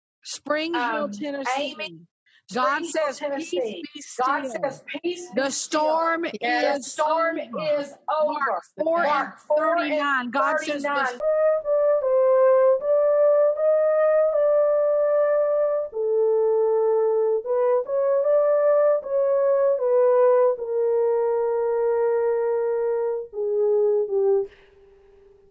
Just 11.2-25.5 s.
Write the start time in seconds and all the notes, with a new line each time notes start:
11.20 D#5
11.64 D5
12.01 C5
12.80 D5
13.56 D#5
14.32 D5
15.92 A4
17.44 B4
17.85 C#5
18.24 D5
19.02 C#5
19.78 B4
20.58 A#4
23.33 G#4
24.08 G4